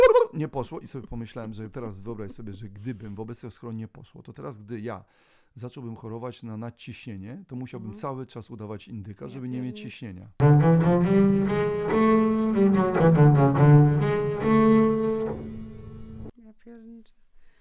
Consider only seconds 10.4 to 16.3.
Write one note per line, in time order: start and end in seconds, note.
10.40 10.61 D3
10.61 10.82 E3
10.84 11.04 F3
11.04 11.46 G3
11.47 11.89 G#3
11.91 12.53 A3
12.53 12.75 G3
12.75 12.96 F#3
12.99 13.15 E3
13.15 13.35 D3
13.35 13.57 C#3
13.57 13.99 D3
13.99 14.42 G#3
14.43 15.27 A3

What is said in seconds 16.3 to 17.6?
Ja pierniczę.